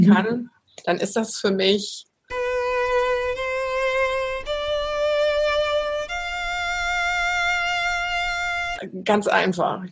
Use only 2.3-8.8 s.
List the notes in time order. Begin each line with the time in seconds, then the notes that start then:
2.30 B4
3.35 C5
4.46 D5
6.08 F5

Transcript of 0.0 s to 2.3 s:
mhm. kann, dann ist das für mich